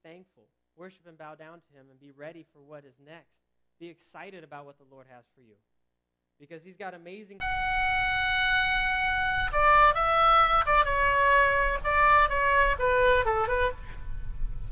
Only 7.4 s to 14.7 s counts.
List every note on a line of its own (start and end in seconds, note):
7.40 9.51 F#5
9.52 9.94 D5
9.94 10.64 E5
10.66 10.84 D5
10.84 11.78 C#5
11.84 12.29 D5
12.29 12.76 C#5
12.78 13.25 B4
13.25 13.48 A4
13.48 13.71 B4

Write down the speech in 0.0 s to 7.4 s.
thankful. Worship and bow down to Him and be ready for what is next. Be excited about what the Lord has for you. Because He's got amazing